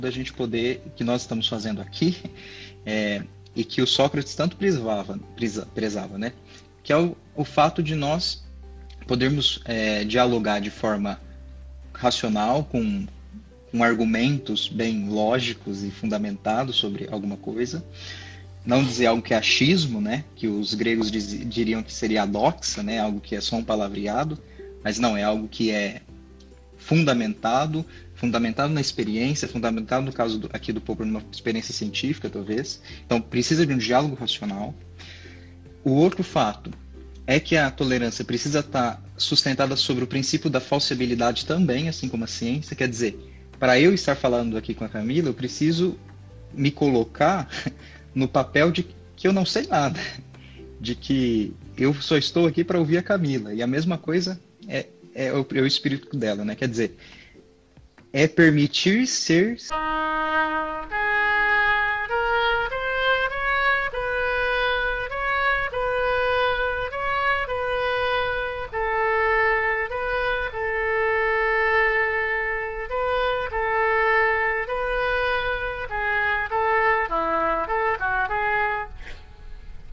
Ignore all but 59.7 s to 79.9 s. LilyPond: \new Staff \with { instrumentName = "oboe" } { \time 4/4 \tempo 4 = 100 dis'2 gis'2 | ais'4 c''4 cis''4 b'4~ | b'4 cis''4 b'2 | cis''4 b'2 a'4~ |
a'4 b'4 a'2~ | a'2 b'4 a'4~ | a'4 b'2 gis'4 | a'4 e'4 a'8 fis'8 gis'4 | }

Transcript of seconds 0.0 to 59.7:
da gente poder, que nós estamos fazendo aqui, é, e que o Sócrates tanto prezava, prezava, né? Que é o, o fato de nós podermos é, dialogar de forma racional, com, com argumentos bem lógicos e fundamentados sobre alguma coisa, não dizer algo que é achismo, né? Que os gregos diz, diriam que seria doxa, né? Algo que é só um palavreado, mas não, é algo que é fundamentado, fundamentado na experiência, fundamentado no caso do, aqui do Popper numa experiência científica, talvez. Então, precisa de um diálogo racional. O outro fato é que a tolerância precisa estar sustentada sobre o princípio da falsibilidade também, assim como a ciência. Quer dizer, para eu estar falando aqui com a Camila, eu preciso me colocar no papel de que eu não sei nada, de que eu só estou aqui para ouvir a Camila. E a mesma coisa é, é, o, é o espírito dela, né? Quer dizer, é permitir ser